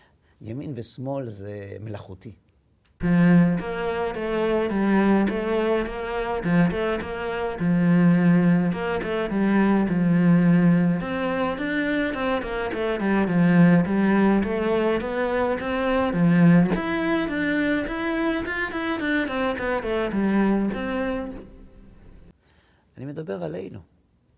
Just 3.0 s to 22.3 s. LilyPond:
\new Staff \with { instrumentName = "cello" } { \time 4/4 \tempo 4 = 105 f4 ais4 a4 g4 | a4 ais4 f8 a8 ais4 | f2 ais8 a8 g4 | f2 c'4 d'4 |
c'8 ais8 a8 g8 f4 g4 | a4 b4 c'4 f4 | e'4 d'4 e'4 f'8 e'8 | d'8 c'8 b8 a8 g4 c'4 | }